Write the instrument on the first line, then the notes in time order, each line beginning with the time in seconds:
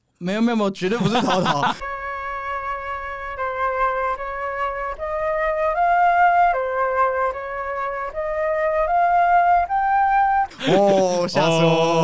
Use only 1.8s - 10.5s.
flute
1.80 C#5
3.37 C5
4.16 C#5
4.98 D#5
5.75 F5
6.53 C5
7.32 C#5
8.13 D#5
8.87 F5
9.68 G5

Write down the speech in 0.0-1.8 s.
没有没有没有，绝对不是头头